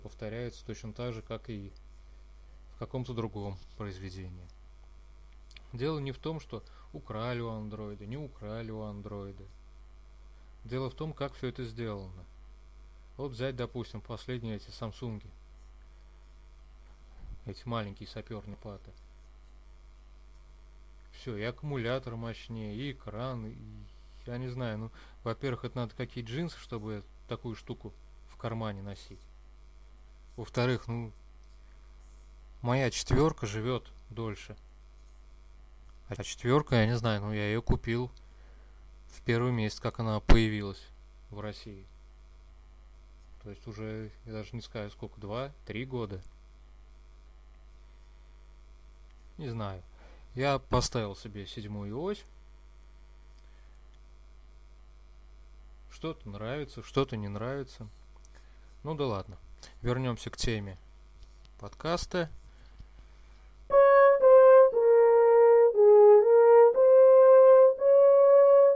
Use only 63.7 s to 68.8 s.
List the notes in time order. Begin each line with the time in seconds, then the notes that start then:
63.70 C#5
64.20 C5
64.72 A#4
65.73 G#4
66.21 A#4
66.74 C5
67.78 C#5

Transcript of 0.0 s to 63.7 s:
повторяются точно так же, как и в каком-то другом произведении. Дело не в том, что украли у андроида, не украли у андроида. Дело в том, как все это сделано. Вот взять, допустим, последние эти Samsung. Эти маленькие саперные платы. Все, и аккумулятор мощнее, и экран, и, я не знаю, ну, во-первых, это надо какие джинсы, чтобы такую штуку в кармане носить. Во-вторых, ну, моя четверка живет дольше. А четверка, я не знаю, ну я ее купил в первый месяц, как она появилась в России. То есть уже, я даже не скажу сколько, два, три года. Не знаю. Я поставил себе седьмую ось. Что-то нравится, что-то не нравится. Ну да ладно. Вернемся к теме подкаста